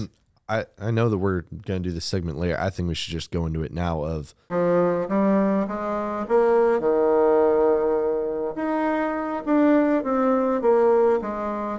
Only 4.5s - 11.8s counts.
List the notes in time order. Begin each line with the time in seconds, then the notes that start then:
4.50 F3
5.08 G3
5.67 G#3
6.28 A#3
6.79 D#3
8.55 D#4
9.45 D4
10.03 C4
10.61 A#3
11.21 G#3